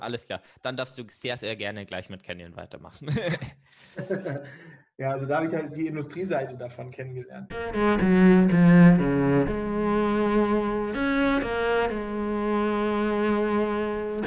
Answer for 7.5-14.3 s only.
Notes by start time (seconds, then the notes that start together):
7.50 A#3
7.74 G#3
8.00 F#3
8.51 F3
8.99 C#3
9.46 G#3
10.94 C#4
11.41 A#3
11.89 G#3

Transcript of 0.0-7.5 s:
alles klar. Dann darfst du sehr, sehr gerne gleich mit Canyon weitermachen. ja, also da habe ich halt die Industrieseite davon kennengelernt.